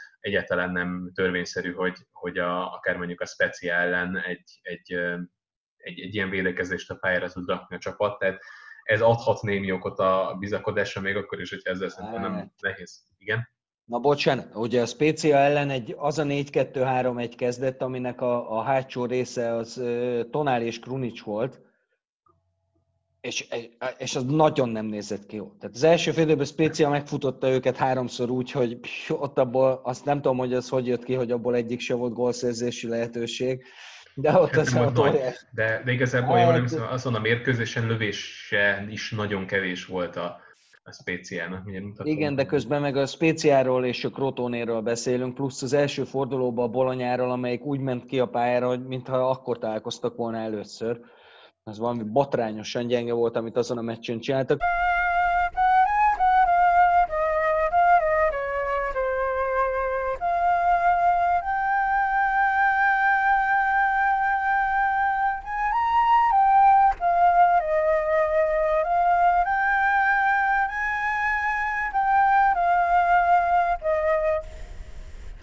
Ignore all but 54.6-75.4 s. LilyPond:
\new Staff \with { instrumentName = "flute" } { \time 4/4 \tempo 4 = 97 f''4. fis''8 gis''8 fis''8 f''4 | dis''4 f''8 dis''8 cis''4 c''4~ | c''4 f''2 g''4~ | g''1~ |
g''4. gis''8 ais''4 g''4 | f''4 dis''2 f''4 | g''2 gis''2 | g''4 f''2 dis''4 | }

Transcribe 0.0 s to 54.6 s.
egyáltalán nem törvényszerű, hogy, hogy a, akár mondjuk a Specia ellen egy, egy, egy, egy ilyen védekezést a pályára tud rakni a csapat, tehát ez adhat némi okot a bizakodásra, még akkor is, hogyha ezzel szerintem nem nehéz. Igen? Na bocsánat, ugye a Spécia ellen egy, az a 4-2-3-1 kezdett, aminek a, a hátsó része az Tonál és Krunic volt, és, és az nagyon nem nézett ki jó. Tehát az első fél időben Spécia megfutotta őket háromszor úgy, hogy ott abból, azt nem tudom, hogy az hogy jött ki, hogy abból egyik se volt gólszerzési lehetőség, de ott az a nagy, de, de igazából jól nem hiszem, azon a mérkőzésen lövése is nagyon kevés volt a, a Spéciának. Igen, de közben meg a Spéciáról és a Krotónéről beszélünk, plusz az első fordulóban a Bolonyáról, amelyik úgy ment ki a pályára, hogy mintha akkor találkoztak volna először. Ez valami botrányosan gyenge volt, amit azon a meccsen csináltak.